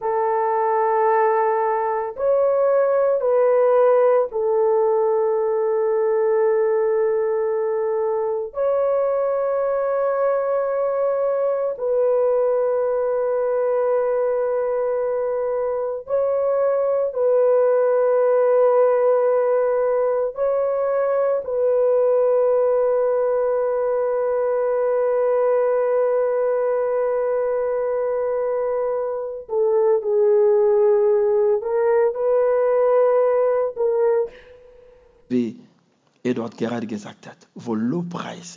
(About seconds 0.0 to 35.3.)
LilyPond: \new Staff \with { instrumentName = "horn" } { \time 4/4 \tempo 4 = 56 a'2 cis''4 b'4 | a'1 | cis''2. b'4~ | b'2. cis''4 |
b'2. cis''4 | b'1~ | b'2.~ b'8 a'8 | gis'4. ais'8 b'4. ais'8 | }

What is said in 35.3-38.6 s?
wie Eduard gerade gesagt hat, wo Lobpreis